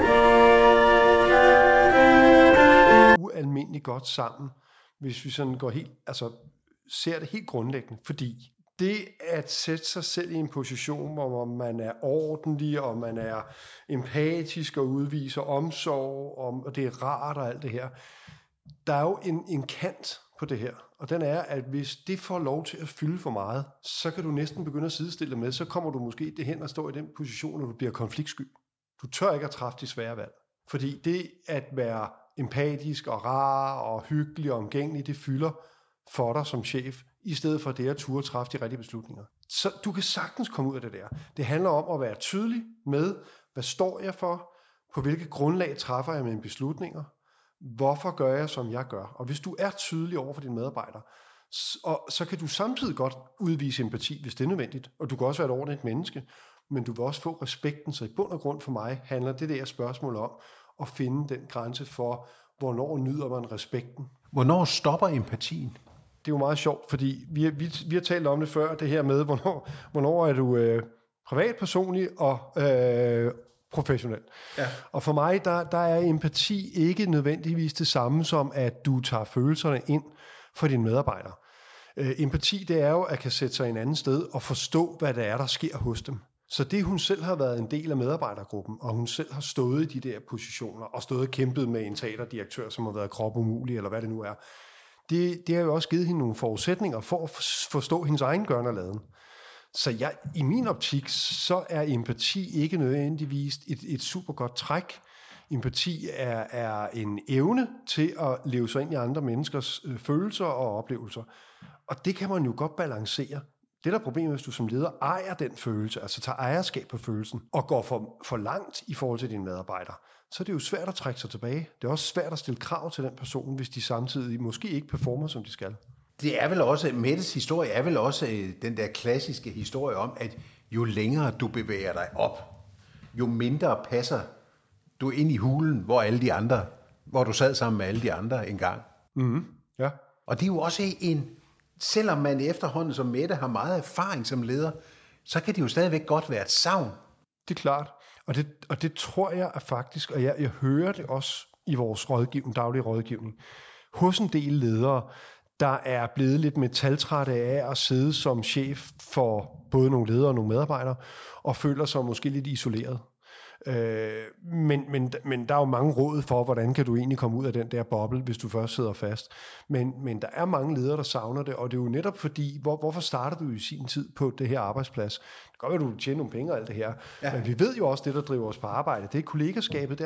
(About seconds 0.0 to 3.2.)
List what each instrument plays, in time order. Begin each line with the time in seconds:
0.00 double bass A#3, cello F4, clarinet D5, flute A#5
1.27 double bass B3, flute G5
1.90 double bass C4, cello E4, clarinet C5
2.54 double bass D4, cello F4, flute A5
2.89 double bass A3